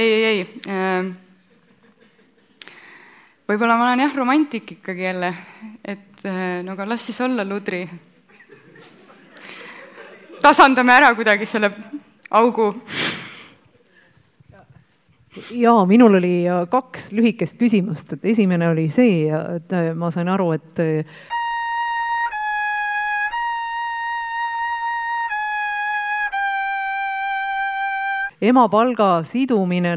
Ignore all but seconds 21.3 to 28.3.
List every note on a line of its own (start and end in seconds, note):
21.30 22.30 A#5
22.30 23.30 G#5
23.30 25.29 A#5
25.29 26.29 G#5
26.31 28.30 G5